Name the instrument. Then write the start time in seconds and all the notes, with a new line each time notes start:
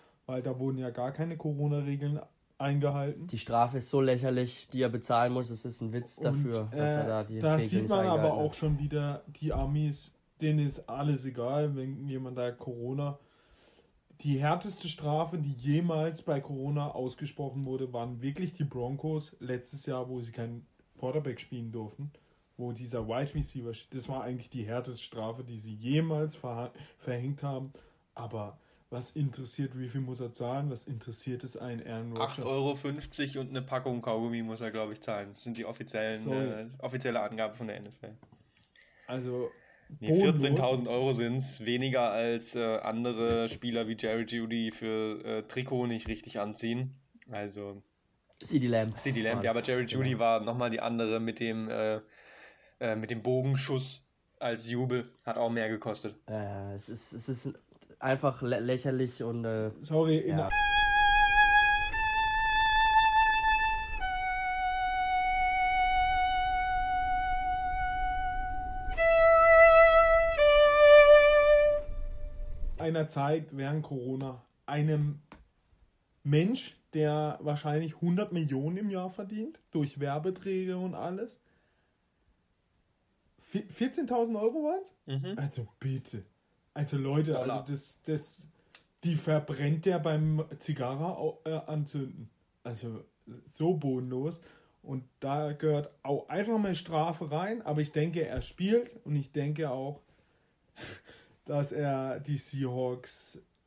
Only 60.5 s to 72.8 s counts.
violin
60.50 G#5
61.92 A5
63.99 F#5
68.97 E5
70.37 D5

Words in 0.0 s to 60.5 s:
weil da wurden ja gar keine Corona-Regeln eingehalten. Die Strafe ist so lächerlich, die er bezahlen muss. Es ist ein Witz dafür, Und, äh, dass er da die Da Regeln sieht man aber auch schon wieder, die Amis, denen ist alles egal, wenn jemand da Corona. Die härteste Strafe, die jemals bei Corona ausgesprochen wurde, waren wirklich die Broncos letztes Jahr, wo sie keinen Quarterback spielen durften wo dieser Wide Receiver. Das war eigentlich die härteste Strafe, die sie jemals verhängt haben. Aber was interessiert, wie viel muss er zahlen? Was interessiert es einen Aaron Rodgers? 8,50 Euro und eine Packung Kaugummi muss er, glaube ich, zahlen. Das sind die offiziellen, äh, offizielle Angaben von der NFL. Also. Nee, 14.000 Euro sind es, weniger als äh, andere Spieler wie Jerry Judy für äh, Trikot nicht richtig anziehen. Also. CD Lamb. CD Lamb, ja, aber Jerry Judy genau. war nochmal die andere mit dem äh, äh, mit dem Bogenschuss als Jubel. Hat auch mehr gekostet. Äh, es, ist, es ist einfach lä lächerlich und. Äh, Sorry, in ja.